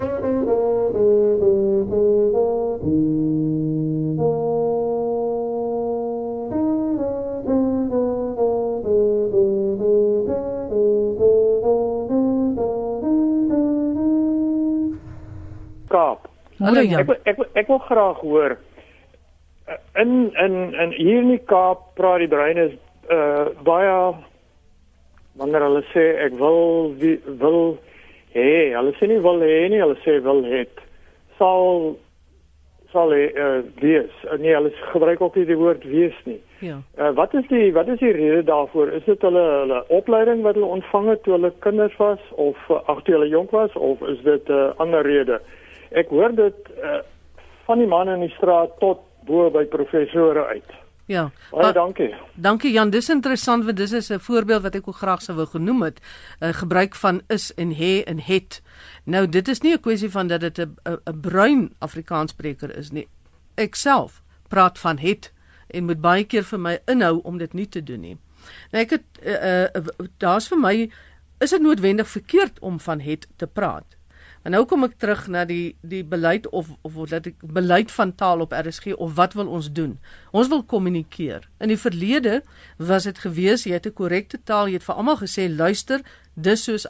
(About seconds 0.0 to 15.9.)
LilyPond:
\new Staff \with { instrumentName = "tuba" } { \time 4/4 \tempo 4 = 129 cis'8 c'8 ais4 gis4 g4 | gis4 ais4 dis2~ | dis4 ais2.~ | ais2 dis'4 cis'4 |
c'4 b4 ais4 gis4 | g4 gis4 cis'4 gis4 | a4 ais4 c'4 ais4 | dis'4 d'4 dis'2 | }